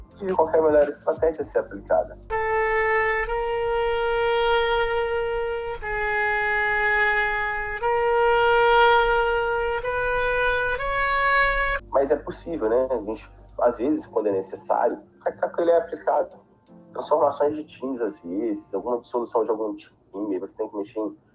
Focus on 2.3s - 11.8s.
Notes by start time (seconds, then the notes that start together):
2.30 A4
3.27 A#4
5.81 G#4
7.80 A#4
9.83 B4
10.78 C#5